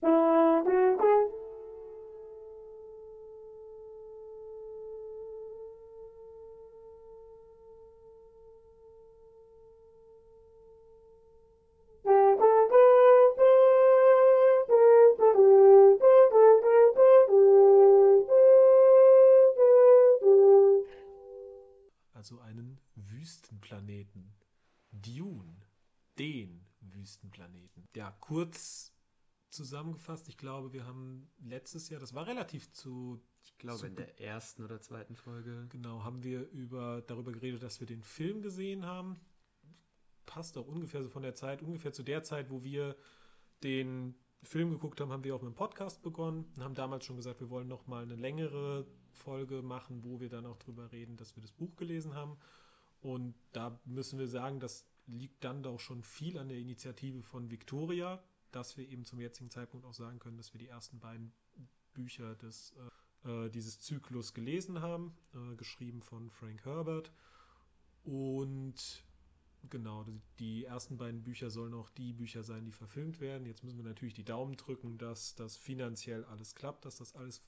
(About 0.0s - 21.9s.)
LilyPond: \new Staff \with { instrumentName = "horn" } { \time 4/4 \tempo 4 = 92 e'4 fis'8 gis'8 a'2~ | a'1~ | a'1~ | a'1~ |
a'2~ a'8 g'8 a'8 b'8~ | b'8 c''2 ais'8. a'16 g'8~ | g'8 c''8 a'8 ais'8 c''8 g'4. | c''2 b'4 g'4 | }